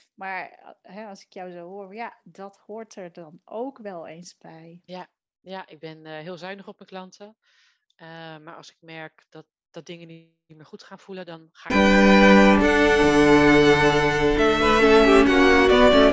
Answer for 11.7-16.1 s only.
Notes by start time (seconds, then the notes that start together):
11.70 G3 D4 B4 G5
12.60 D4 A4 F#5
13.03 D3
14.37 A3 E5
14.61 B4
14.79 C#4 A4
15.05 G4
15.26 A#3 F#4 F#5
15.68 B3 D5
15.91 A3 C#4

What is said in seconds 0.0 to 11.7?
Maar eh, hè, als ik jou zo hoor, ja, dat hoort er dan ook wel eens bij. Ja, ik ben heel zuinig op mijn klanten. Eh, maar als ik merk dat, dat dingen niet, meer goed gaan voelen, dan ga